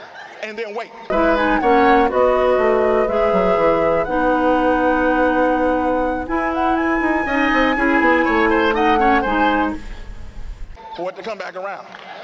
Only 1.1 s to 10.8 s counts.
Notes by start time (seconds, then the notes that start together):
1.10 G#3 E4 B4 E5
1.36 D#4 G#5
1.59 A#3 C#4 C#5 F#5
2.08 B3 F#4 B4 D#5
2.57 A3
3.07 G#3 G#4 E5
3.32 F#3
3.56 E3
4.04 B3 D#4 F#5
6.27 E4 G#5
6.54 F#5
6.76 G#5
7.00 D#4
7.25 C#4 D#4 D#5
7.53 C4
7.76 C#4 E4 G#4
8.00 B3
8.24 A3 C#5
8.50 C5
8.72 D#4 D#5 F#5
8.97 C#4 C#5
9.21 G#3 D#4 C5 G#5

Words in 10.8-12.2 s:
for it to come back around